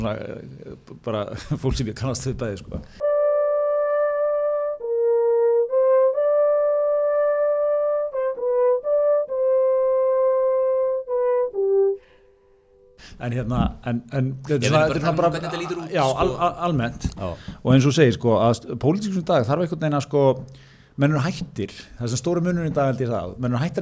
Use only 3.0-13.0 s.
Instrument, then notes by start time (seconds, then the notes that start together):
horn
3.00 D5
4.80 A#4
5.69 C5
6.14 D5
8.12 C5
8.37 B4
8.83 D5
9.28 C5
11.07 B4
11.53 G4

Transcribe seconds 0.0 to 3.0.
svona, eh, bara fólk sem ég kannast við bæði sko,